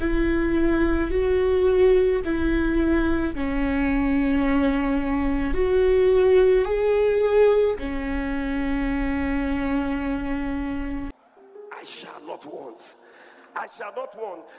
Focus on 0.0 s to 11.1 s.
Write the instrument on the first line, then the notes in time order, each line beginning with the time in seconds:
viola
0.00 E4
1.11 F#4
2.24 E4
3.34 C#4
5.54 F#4
6.65 G#4
7.79 C#4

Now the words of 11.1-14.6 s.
I shall not want. I shall not want